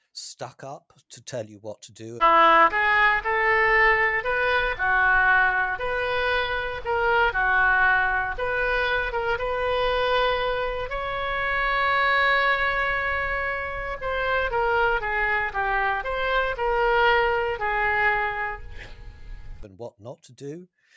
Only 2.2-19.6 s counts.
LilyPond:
\new Staff \with { instrumentName = "oboe" } { \time 4/4 \tempo 4 = 117 e'4 gis'4 a'2 | b'4 fis'2 b'4~ | b'4 ais'4 fis'2 | b'4. ais'8 b'2~ |
b'4 cis''2.~ | cis''2. c''4 | ais'4 gis'4 g'4 c''4 | ais'2 gis'2 | }